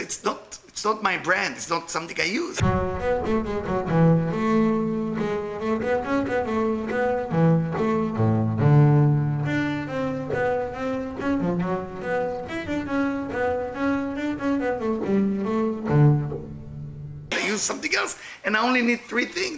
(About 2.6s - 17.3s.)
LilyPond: \new Staff \with { instrumentName = "double bass" } { \time 4/4 \tempo 4 = 140 fis4 b8 a8 gis8 fis8 e4 | a2 gis4 a8 b8 | cis'8 b8 a4 b4 e4 | a4 a,4 d2 |
d'4 c'4 b4 c'4 | cis'8 f8 fis4 b4 e'8 d'8 | cis'4 b4 cis'4 d'8 cis'8 | b8 a8 g4 a4 d4 | }